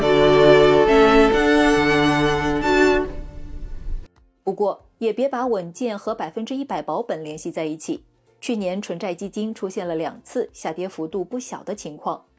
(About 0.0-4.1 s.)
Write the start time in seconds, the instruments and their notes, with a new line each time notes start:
0.00 cello D3, viola F#4, violin A4 D5
0.87 cello A3, viola C#4, violin E5
1.32 cello D4, viola D4, violin F#5
1.76 cello D3
2.61 cello D4, viola F#4, violin A5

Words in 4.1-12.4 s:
不过也别把稳健和百分之一百保本联系在一起。去年纯债基金出现了两次下跌幅度不小的情况，